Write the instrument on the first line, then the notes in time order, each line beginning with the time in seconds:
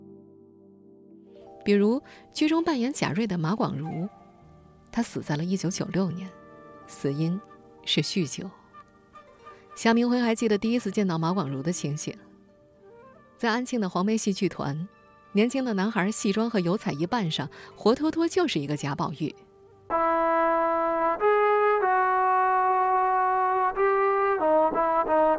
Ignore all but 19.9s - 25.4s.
trombone
19.90 E4
21.19 G#4
21.81 F#4
23.75 G4
24.39 D#4
24.74 E4
25.06 D#4